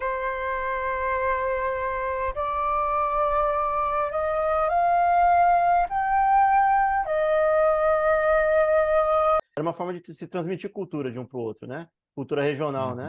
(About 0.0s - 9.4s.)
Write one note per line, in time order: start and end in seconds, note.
0.00 2.34 C5
2.34 4.11 D5
4.11 4.68 D#5
4.68 5.86 F5
5.89 7.05 G5
7.05 9.40 D#5